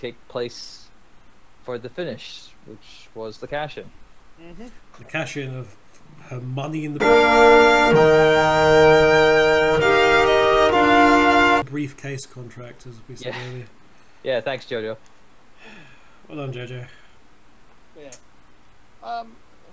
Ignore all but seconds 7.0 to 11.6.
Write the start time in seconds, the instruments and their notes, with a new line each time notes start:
7.00 double bass A#3, trombone D4, clarinet A#4, violin F5
7.92 double bass D#3, trombone D#4, violin G5
9.79 double bass D#4, trombone G4, violin F5
10.25 violin D#5
10.69 double bass D4, trombone F4, violin F5